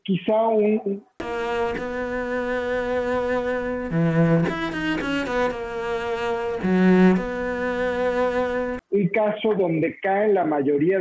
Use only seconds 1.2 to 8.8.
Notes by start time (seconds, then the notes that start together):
1.20 A#3
1.77 B3
3.90 E3
4.49 E4
4.72 D#4
5.01 C#4
5.26 B3
5.50 A#3
6.63 F#3
7.16 B3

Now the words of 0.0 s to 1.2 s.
quizá un,